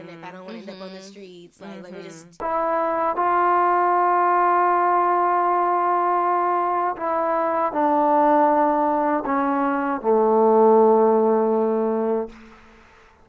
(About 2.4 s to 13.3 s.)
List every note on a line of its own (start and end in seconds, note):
2.40 3.16 E4
3.16 6.95 F4
6.96 7.72 E4
7.72 9.24 D4
9.25 10.01 C#4
10.01 12.29 A3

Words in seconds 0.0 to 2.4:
And if I don't want to end up on the streets, like, let me just,